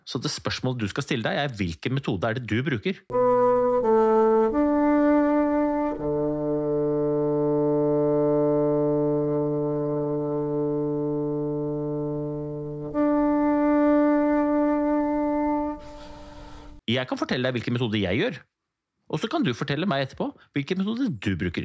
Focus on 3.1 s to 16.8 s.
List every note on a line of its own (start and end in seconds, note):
3.10 3.81 B3
3.81 4.51 A3
4.51 5.93 D4
5.98 12.91 D3
12.91 15.77 D4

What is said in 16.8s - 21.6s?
Jeg kan fortelle deg hvilken metode jeg gjør. Og så kan du fortelle meg etterpå hvilken metode du bruker.